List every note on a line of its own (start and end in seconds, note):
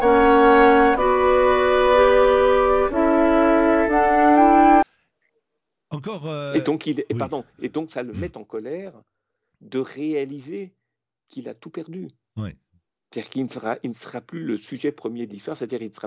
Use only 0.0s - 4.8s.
0.00 0.94 A#3
0.00 0.97 C#4
0.00 0.97 C#5
0.00 0.96 F#5
0.94 2.88 B3
0.94 1.94 F#4
0.94 2.91 B4
0.94 2.90 D5
1.94 2.91 G4
2.89 3.86 C#4
2.89 3.89 E4
2.89 4.83 A4
2.89 3.89 E5
3.87 4.83 D4
3.87 4.36 D4
3.87 4.35 F#5
4.35 4.83 E4
4.35 4.83 G5